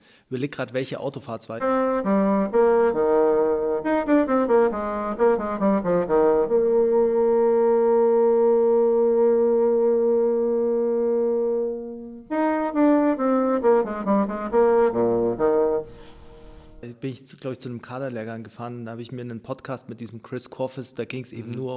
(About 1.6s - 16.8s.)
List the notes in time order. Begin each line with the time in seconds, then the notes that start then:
1.60 C4
2.04 G3
2.52 A#3
2.92 D#3
3.83 D#4
4.06 D4
4.26 C4
4.47 A#3
4.71 G#3
5.18 A#3
5.37 G#3
5.59 G3
5.83 F3
6.07 D#3
6.47 A#3
12.29 D#4
12.73 D4
13.17 C4
13.62 A#3
13.84 G#3
14.04 G3
14.27 G#3
14.51 A#3
14.92 A#2
15.37 D#3